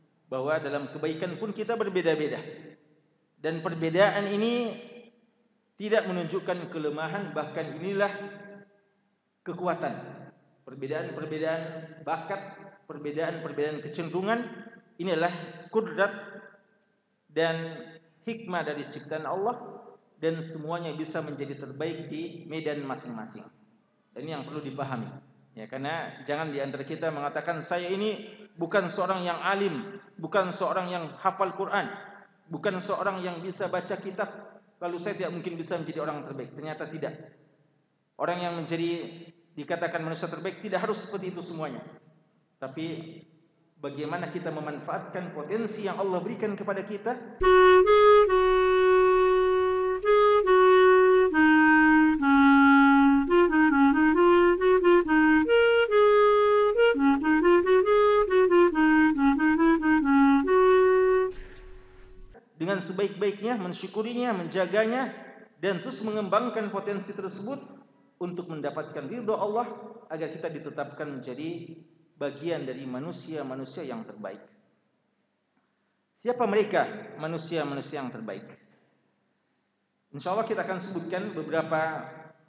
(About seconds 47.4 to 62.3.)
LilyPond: \new Staff \with { instrumentName = "clarinet" } { \time 4/4 \tempo 4 = 138 fis'4 gis'4 fis'2~ | fis'2 gis'4 fis'4~ | fis'4 dis'2 cis'4~ | cis'4. f'8 dis'8 cis'8 dis'8 f'8~ |
f'8 fis'8 f'8 dis'4 ais'4 gis'8~ | gis'4. ais'8 cis'8 dis'8 f'8 fis'8 | gis'4 fis'8 f'8 dis'4 cis'8 dis'8 | e'8 dis'8 cis'4 fis'2 | }